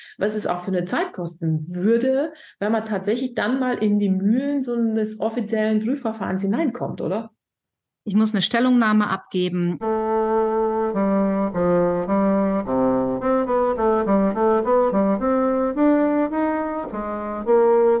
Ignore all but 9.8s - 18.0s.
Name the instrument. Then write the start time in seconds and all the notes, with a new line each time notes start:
bassoon
9.81 A3
10.93 G3
11.53 F3
12.06 G3
12.65 C3
13.20 C4
13.46 B3
13.76 A3
14.05 G3
14.34 A3
14.63 B3
14.91 G3
15.18 C4
15.74 D4
16.30 D#4
16.92 G#3
17.45 A#3